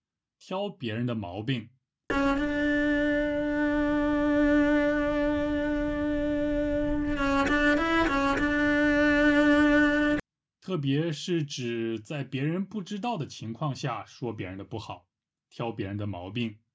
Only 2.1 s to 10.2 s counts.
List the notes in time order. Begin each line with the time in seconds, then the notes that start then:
2.10 C#4
2.38 D4
7.17 C#4
7.48 D4
7.77 E4
8.07 C#4
8.38 D4